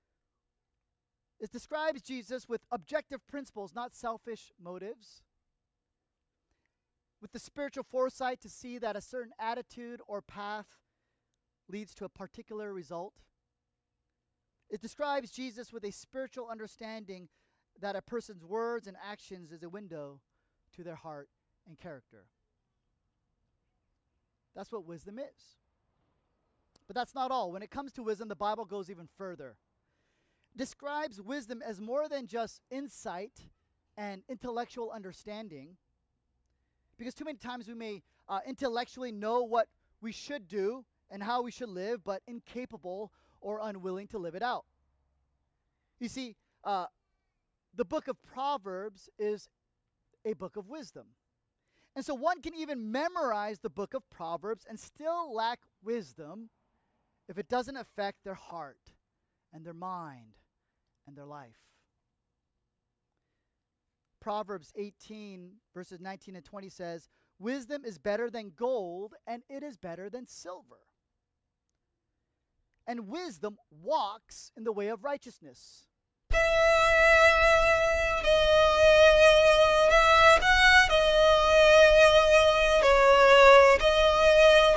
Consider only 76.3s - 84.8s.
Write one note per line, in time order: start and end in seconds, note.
76.33 78.23 E5
78.23 79.90 D#5
79.90 80.38 E5
80.41 80.89 F#5
80.89 82.82 D#5
82.82 83.79 C#5
83.80 84.76 D#5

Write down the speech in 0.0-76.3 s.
It describes Jesus with objective principles, not selfish motives. With the spiritual foresight to see that a certain attitude or path leads to a particular result. It describes Jesus with a spiritual understanding that a person's words and actions is a window to their heart and character. That's what wisdom is. But that's not all. When it comes to wisdom, the Bible goes even further. It describes wisdom as more than just insight and intellectual understanding. Because too many times we may uh, intellectually know what we should do and how we should live, but incapable or unwilling to live it out. You see, uh, the book of Proverbs is a book of wisdom. And so one can even memorize the book of Proverbs and still lack wisdom if it doesn't affect their heart and their mind and their life. Proverbs 18, verses 19 and 20 says, Wisdom is better than gold, and it is better than silver. And wisdom walks in the way of righteousness